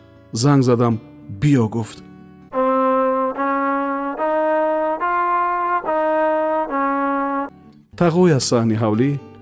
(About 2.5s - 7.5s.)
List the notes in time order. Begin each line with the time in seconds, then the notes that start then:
2.52 C4
3.35 C#4
4.17 D#4
5.00 F4
5.86 D#4
6.68 C#4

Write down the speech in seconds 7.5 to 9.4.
тағои аз саҳни ҳавлӣ